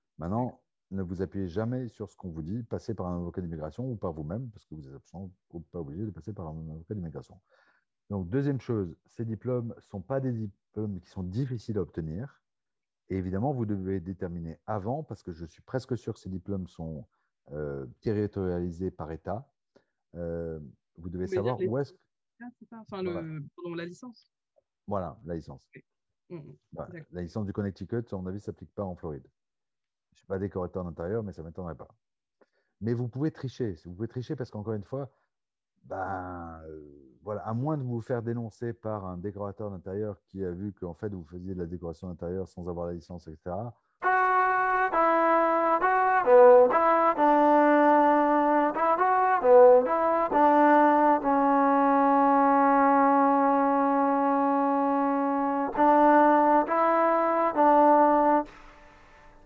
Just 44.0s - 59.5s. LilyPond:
\new Staff \with { instrumentName = "trombone" } { \time 4/4 \tempo 4 = 133 fis'2 e'2 | fis'4 b4 e'4 d'4~ | d'2~ d'8 e'8 fis'4 | b4 e'4 d'2 |
cis'1~ | cis'1~ | cis'2 d'2 | e'2 d'2 | }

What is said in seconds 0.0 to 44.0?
Maintenant, ne vous appuyez jamais sur ce qu'on vous dit, passez par un avocat d'immigration ou par vous-même, parce que vous n'êtes absolument pas obligé de passer par un avocat d'immigration. Donc, deuxième chose, ces diplômes ne sont pas des diplômes qui sont difficiles à obtenir. Et évidemment, vous devez déterminer avant, parce que je suis presque sûr que ces diplômes sont euh, territorialisé par État. Euh, vous devez savoir où est-ce c'est ça Enfin, le, la licence. Voilà, la licence. Mm, mm. Bah, la licence du Connecticut, à mon avis, ne s'applique pas en Floride. Je ne suis pas décorateur d'intérieur, mais ça ne m'étonnerait pas. Mais vous pouvez tricher. Vous pouvez tricher parce qu'encore une fois, ben, euh, voilà, à moins de vous faire dénoncer par un décorateur d'intérieur qui a vu qu'en fait, vous faisiez de la décoration d'intérieur sans avoir la licence, etc.